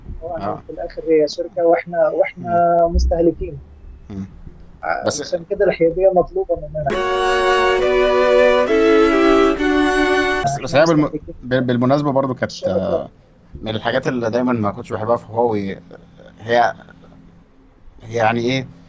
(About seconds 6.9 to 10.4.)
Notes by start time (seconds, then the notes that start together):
6.90 A#3 F#4 C#5 F#5
7.78 B3 B4 D5
8.66 C#4 E4 A4 E5
9.12 G4
9.57 D4 F#4 F#5